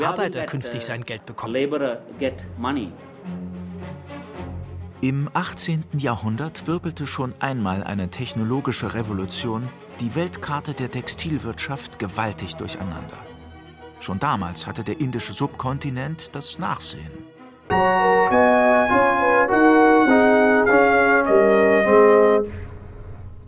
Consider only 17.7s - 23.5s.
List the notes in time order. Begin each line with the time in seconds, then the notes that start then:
17.70 F#3 F#4 C#5 A#5
18.00 A#4
18.30 B3 D#5 G#5
18.88 C#4 F4 C#5
19.19 B4
19.48 D#4 F#4 A#4 F#5
20.05 C4 D#4 G#4
20.65 C#4 F5
21.25 G3 A#4 D#5
21.83 G#3 C4 G#4